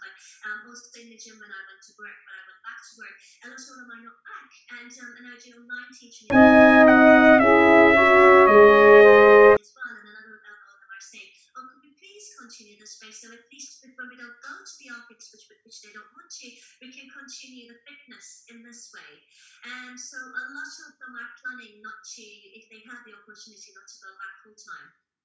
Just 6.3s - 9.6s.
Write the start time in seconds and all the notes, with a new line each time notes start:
6.30 C4 D#4 D#5 G#5
6.86 F#5
7.39 C#4 E4 G#4 E5
7.93 F#4 C#5
8.46 G#3 G#4 D#5
9.02 C5